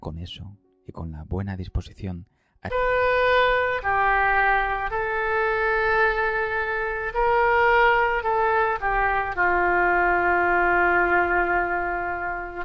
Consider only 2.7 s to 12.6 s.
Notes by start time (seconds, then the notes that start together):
2.70 B4
3.83 G4
4.90 A4
7.13 A#4
8.23 A4
8.80 G4
9.35 F4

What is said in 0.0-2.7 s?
con eso y con la buena disposición a